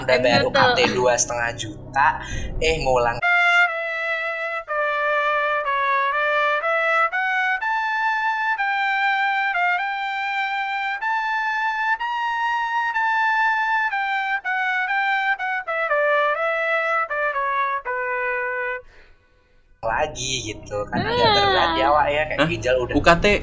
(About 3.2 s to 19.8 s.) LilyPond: \new Staff \with { instrumentName = "trumpet" } { \time 4/4 \tempo 4 = 123 f''4 e''2 d''4~ | d''4 cis''4 d''4 e''4 | fis''4 a''2 g''4~ | g''4 f''8 g''2~ g''8 |
a''2 ais''2 | a''2 g''4 fis''4 | g''4 fis''8 e''8 d''4 e''4~ | e''8 d''8 cis''4 b'2 | }